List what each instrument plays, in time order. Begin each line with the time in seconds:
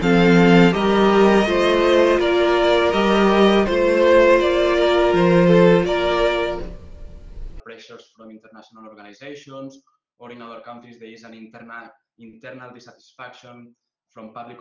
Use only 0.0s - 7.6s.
0.00 cello F3, viola C4, violin A4 F5
0.71 cello G3, viola G4, violin A#4 D#5
1.45 cello A3, viola F4, violin C5
2.19 cello A#3, violin A#4 D5
2.92 cello G3, viola G4, violin D#5
3.65 cello A3, viola F4, violin C5
4.40 cello A#3, violin D5
4.77 violin A#4
5.12 cello F3, violin C5
5.47 violin A4
5.84 cello A#3, violin A#4 D5